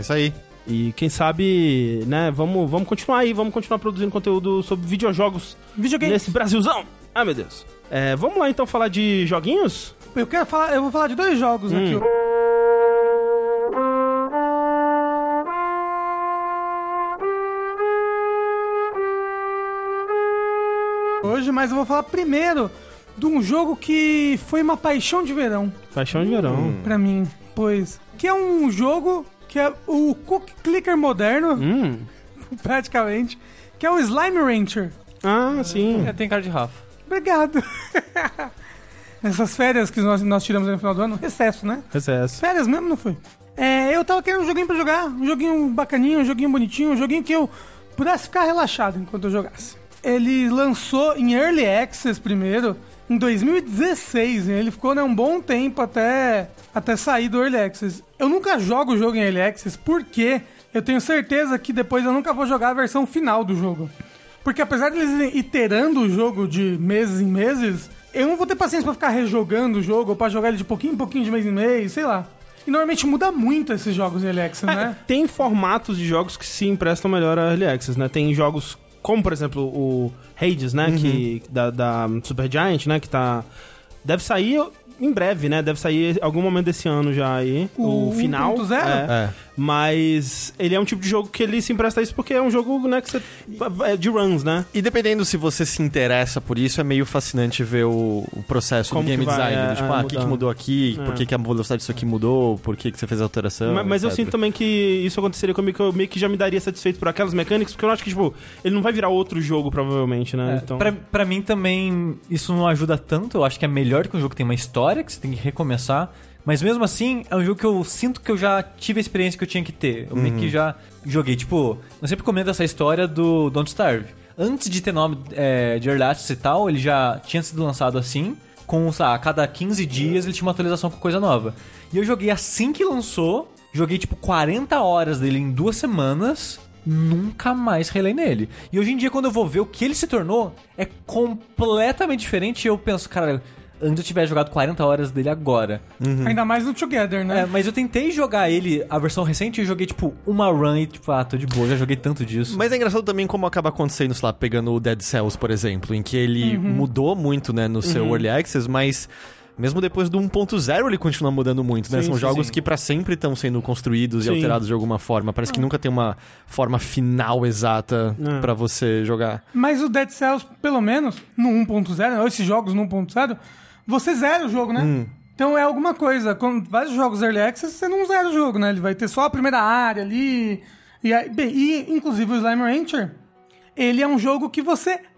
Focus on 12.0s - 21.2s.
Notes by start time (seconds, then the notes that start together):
12.00 A#3
13.73 C4
14.30 D4
15.45 F4
17.20 G4
17.77 G#4
18.94 G4
20.07 G#4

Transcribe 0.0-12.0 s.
É Isso aí. E quem sabe, né, vamos, vamos continuar aí, vamos continuar produzindo conteúdo sobre videojogos Videogame. nesse Brasilzão. Ai, meu Deus. É, vamos lá então falar de joguinhos? Eu quero falar, eu vou falar de dois jogos aqui Hum.